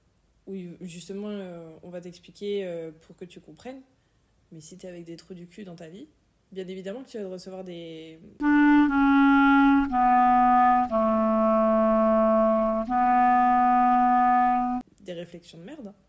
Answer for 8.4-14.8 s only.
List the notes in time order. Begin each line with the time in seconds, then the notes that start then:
8.40 D4
8.87 C#4
9.89 B3
10.89 A3
12.86 B3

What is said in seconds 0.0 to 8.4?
Oui, justement, euh, on va t'expliquer euh, pour que tu comprennes. Mais si t'es avec des trous du cul dans ta vie, bien évidemment que tu vas recevoir des,